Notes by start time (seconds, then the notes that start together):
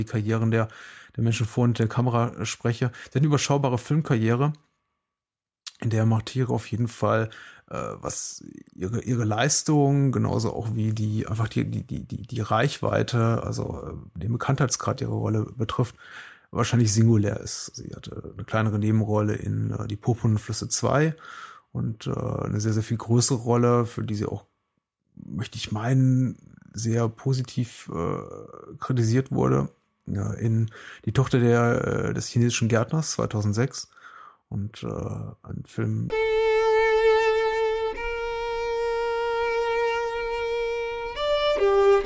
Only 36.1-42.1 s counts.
36.10 A4
37.95 A#4
41.15 D5
41.58 G4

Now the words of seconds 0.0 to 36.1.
Karrieren der, der Menschen vor und der Kamera spreche. Eine überschaubare Filmkarriere in der Martiere auf jeden Fall, äh, was ihre, ihre Leistung, genauso auch wie die, einfach die, die, die, die, Reichweite, also äh, den Bekanntheitsgrad ihrer Rolle betrifft, wahrscheinlich singulär ist. Sie hatte eine kleinere Nebenrolle in äh, Die Purpurnen-Flüsse 2 und äh, eine sehr, sehr viel größere Rolle, für die sie auch, möchte ich meinen, sehr positiv äh, kritisiert wurde, ja, in Die Tochter der, äh, des chinesischen Gärtners 2006 und äh, ein Film,